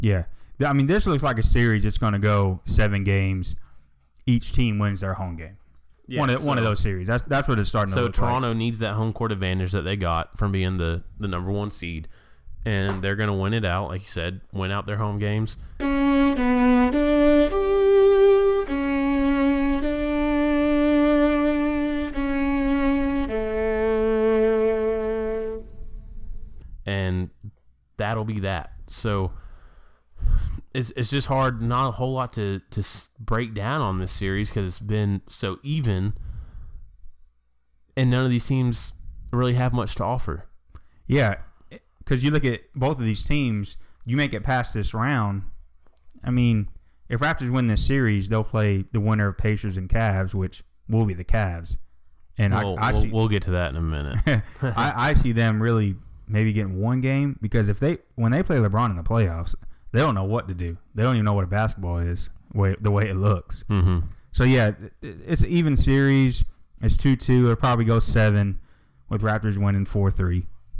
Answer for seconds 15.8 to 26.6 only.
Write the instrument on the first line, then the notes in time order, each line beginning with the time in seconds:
viola
15.80 C#4
16.36 B3
16.92 D4
17.50 G4
18.67 C#4
19.82 D4
22.13 C#4
23.28 A3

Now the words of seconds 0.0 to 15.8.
Yeah, I mean, this looks like a series that's going to go seven games. Each team wins their home game. Yeah, one of one of those series. That's that's what it's starting to So look like. Toronto needs that home court advantage that they got from being the the number 1 seed and they're going to win it out like you said, win out their home games